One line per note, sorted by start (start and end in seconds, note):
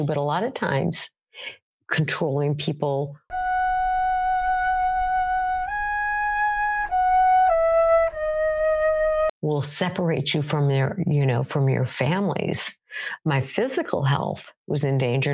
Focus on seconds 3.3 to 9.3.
3.30 5.67 F#5
5.67 6.87 G#5
6.89 7.49 F#5
7.49 8.09 E5
8.12 9.29 D#5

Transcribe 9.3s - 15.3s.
will separate you from their, you know, from your families my physical health was in danger,